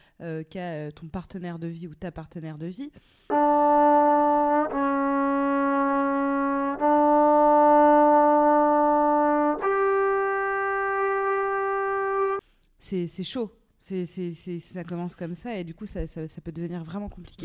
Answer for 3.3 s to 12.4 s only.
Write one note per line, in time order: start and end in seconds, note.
3.30 4.70 D4
4.70 6.79 C#4
6.79 9.58 D4
9.62 12.39 G4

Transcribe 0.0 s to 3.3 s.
euh, qu'a ton partenaire de vie ou ta partenaire de vie